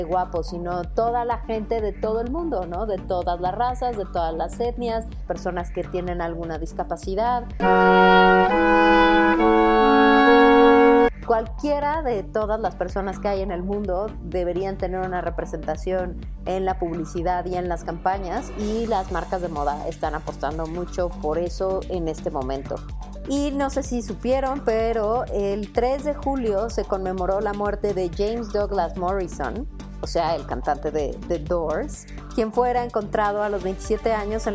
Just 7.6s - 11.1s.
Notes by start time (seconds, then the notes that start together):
7.60 F#3 F#4 A#4 F#5
8.46 G#3 E4 B4 G#5
9.37 A3 C#5 F#5
9.78 C#4
10.23 A#3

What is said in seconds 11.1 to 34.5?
cualquiera de todas las personas que hay en el mundo deberían tener una representación en la publicidad y en las campañas y las marcas de moda están apostando mucho por eso en este momento. Y no sé si supieron, pero el 3 de julio se conmemoró la muerte de James Douglas Morrison, o sea, el cantante de The Doors, quien fuera encontrado a los 27 años en